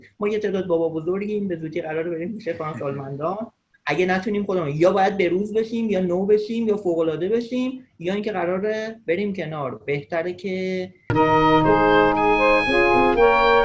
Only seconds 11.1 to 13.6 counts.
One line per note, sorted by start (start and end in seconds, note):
11.10 11.61 D#3
11.10 12.65 D#4
11.10 11.63 A#4
11.10 11.63 D#5
11.63 12.67 G#3
11.63 12.37 G#4
11.63 12.14 C5
12.16 13.16 G#5
12.37 12.62 C5
12.66 12.92 C#4
12.66 13.17 F4
12.66 13.17 G#4
12.94 13.14 C4
13.14 13.65 A#3
13.14 13.65 A#4
13.14 13.65 C#5
13.14 13.65 G5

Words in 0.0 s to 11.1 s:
ما یه تعداد بابا بزرگیم به زودی قرار بریم پیش سالمندان اگه نتونیم خودمون یا باید به روز بشیم یا نو بشیم یا فوق العاده بشیم یا اینکه قراره بریم کنار. بهتره که